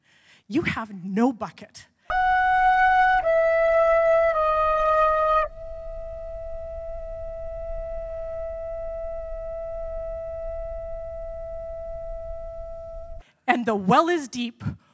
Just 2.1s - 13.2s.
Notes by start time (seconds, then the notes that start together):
2.10 F#5
3.22 E5
4.33 D#5
5.43 E5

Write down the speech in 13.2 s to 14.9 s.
and the well is deep.